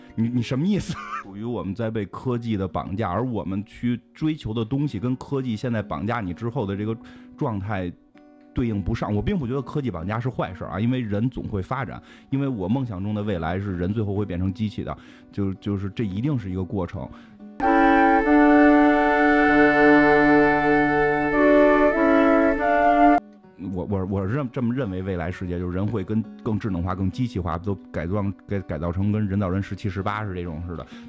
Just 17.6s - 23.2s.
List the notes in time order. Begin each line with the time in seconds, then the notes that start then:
17.60 C#4 E4 A4 G5
18.23 D4 F#5
19.47 D3
21.30 D4 F#4 D5
21.92 C#4 E4 E5
22.55 D4 F5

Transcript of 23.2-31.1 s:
我我我认这么认为，未来世界就是人会跟更智能化、更机器化，都改装改改造成跟人造人十七十八是这种似的。